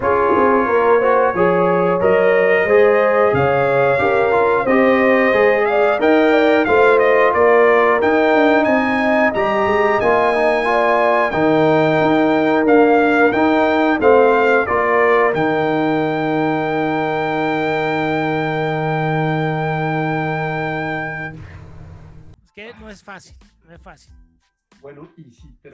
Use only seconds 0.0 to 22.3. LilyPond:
<<
  \new Staff \with { instrumentName = "trumpet" } { \time 4/4 \tempo 4 = 90 cis''2. dis''4~ | dis''4 f''2 dis''4~ | dis''8 f''8 g''4 f''8 dis''8 d''4 | g''4 gis''4 ais''4 gis''4~ |
gis''4 g''2 f''4 | g''4 f''4 d''4 g''4~ | g''1~ | g''1 | }
  \new Staff \with { instrumentName = "horn" } { \time 4/4 gis'4 ais'8 c''8 cis''2 | c''4 cis''4 ais'4 c''4~ | c''8 d''8 dis''8 d''8 c''4 ais'4~ | ais'4 dis''2. |
d''4 ais'2.~ | ais'4 c''4 ais'2~ | ais'1~ | ais'1 | }
  \new Staff \with { instrumentName = "trombone" } { \time 4/4 f'4. fis'8 gis'4 ais'4 | gis'2 g'8 f'8 g'4 | gis'4 ais'4 f'2 | dis'2 g'4 f'8 dis'8 |
f'4 dis'2 ais4 | dis'4 c'4 f'4 dis'4~ | dis'1~ | dis'1 | }
  \new Staff \with { instrumentName = "tuba" } { \time 4/4 cis'8 c'8 ais4 f4 fis4 | gis4 cis4 cis'4 c'4 | gis4 dis'4 a4 ais4 | dis'8 d'8 c'4 g8 gis8 ais4~ |
ais4 dis4 dis'4 d'4 | dis'4 a4 ais4 dis4~ | dis1~ | dis1 | }
>>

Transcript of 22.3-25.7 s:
Es que no es fácil. No es fácil. Bueno, y si,